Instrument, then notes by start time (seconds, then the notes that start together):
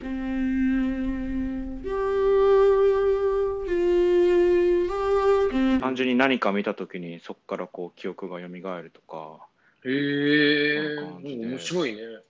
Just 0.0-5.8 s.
viola
0.02 C4
1.84 G4
3.67 F4
4.88 G4
5.51 C4